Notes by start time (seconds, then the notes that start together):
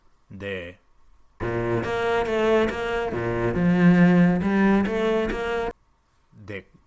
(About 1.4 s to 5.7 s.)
1.41 A#2
1.83 A#3
2.25 A3
2.70 A#3
3.12 A#2
3.54 F3
4.42 G3
4.86 A3
5.30 A#3